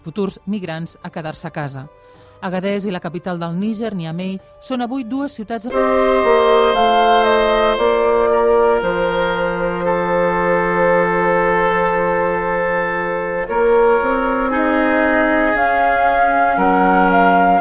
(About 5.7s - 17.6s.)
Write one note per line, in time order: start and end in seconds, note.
5.70 6.24 C4
5.70 6.75 G4
5.70 8.29 C5
5.70 6.74 D#5
6.24 6.73 A#3
6.73 7.77 A3
6.73 14.50 F4
6.73 7.23 F5
7.23 7.75 D#5
7.77 8.81 A#3
7.77 8.80 D5
8.31 9.84 A#4
8.82 13.47 F3
8.82 13.47 C5
9.84 13.47 A4
13.47 14.00 A#3
13.47 14.50 A#4
13.47 14.51 C#5
14.01 15.54 C4
14.50 15.53 D#4
14.50 16.56 G#4
14.50 15.56 D#5
15.54 16.57 C#4
15.54 17.61 C#4
15.54 16.58 F5
16.57 17.60 F#3
16.57 17.60 A#4
16.57 17.10 F#5
17.11 17.61 F5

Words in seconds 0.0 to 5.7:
futurs migrants a quedar-se a casa. Agadez i la capital del Níger, Niamey, són avui dues ciutats